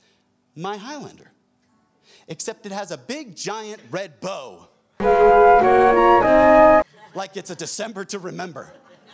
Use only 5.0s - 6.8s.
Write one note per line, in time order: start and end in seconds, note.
5.00 5.61 G#3
5.00 5.59 G#4
5.00 5.62 B4
5.00 5.61 F5
5.59 6.22 A#3
5.59 5.89 F#4
5.59 6.21 C#5
5.59 5.92 F#5
5.91 6.21 F4
5.91 6.20 A#5
6.20 6.82 C4
6.20 6.82 D#4
6.20 6.82 D#5
6.20 6.81 G#5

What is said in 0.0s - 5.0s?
my Highlander, except it has a big, giant red bow,